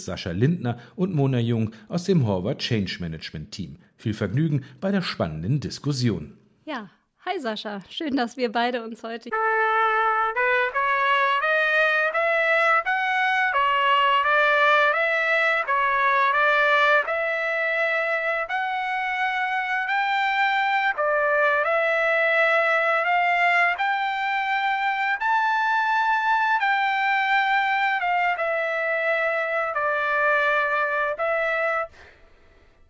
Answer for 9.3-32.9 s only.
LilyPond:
\new Staff \with { instrumentName = "trumpet" } { \time 4/4 \tempo 4 = 85 a'4. b'8 cis''4 dis''4 | e''4 fis''4 cis''4 d''4 | e''4 cis''4 d''4 e''4~ | e''4 fis''2 g''4~ |
g''8 d''4 e''2 f''8~ | f''8 g''2 a''4.~ | a''8 g''2 f''8 e''4~ | e''4 d''2 e''4 | }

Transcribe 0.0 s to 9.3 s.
Sascha Lindner und Mona Jung aus dem Horvath Change Management Team. Viel Vergnügen bei der spannenden Diskussion. Ja, hi Sascha. Schön, dass wir beide uns heute